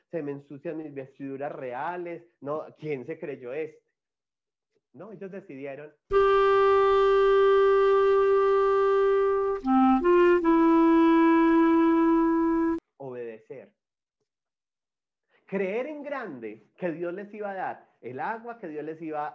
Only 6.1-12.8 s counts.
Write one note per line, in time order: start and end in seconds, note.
6.11 9.61 G4
9.62 10.00 C4
10.00 10.40 F4
10.40 12.79 E4